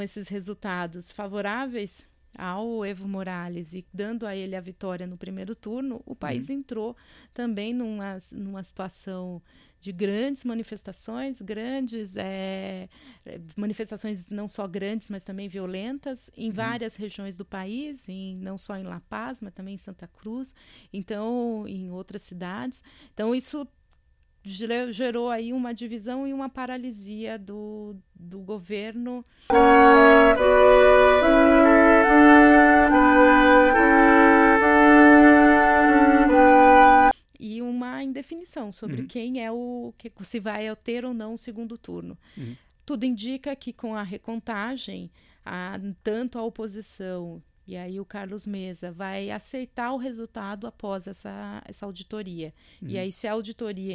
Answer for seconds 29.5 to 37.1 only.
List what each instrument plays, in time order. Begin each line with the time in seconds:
29.50 bassoon A#3, clarinet C#4, oboe C#5, flute F#5
29.94 flute E5
30.35 bassoon B3, clarinet F#4, oboe B4, flute D5
31.20 bassoon C#4, clarinet E4, flute E5
31.64 oboe A4
32.03 clarinet D4, bassoon D4, flute F#5
32.89 bassoon B3, oboe B4, flute G5
33.73 bassoon C#4, clarinet E4, oboe A4
34.59 bassoon D4, clarinet D4, flute F#5
35.87 bassoon C#4
36.27 bassoon B3, oboe B4, flute G5